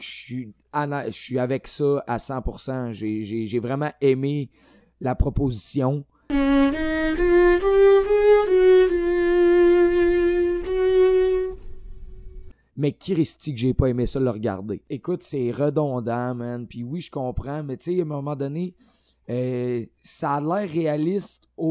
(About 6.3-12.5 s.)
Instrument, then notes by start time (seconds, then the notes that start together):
viola
6.30 C#4
6.72 D#4
7.17 F4
7.60 G4
8.05 G#4
8.46 F#4
8.88 F4
10.65 F#4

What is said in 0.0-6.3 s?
Je suis, je suis avec ça à 100%. J'ai, j'ai, j'ai vraiment aimé la proposition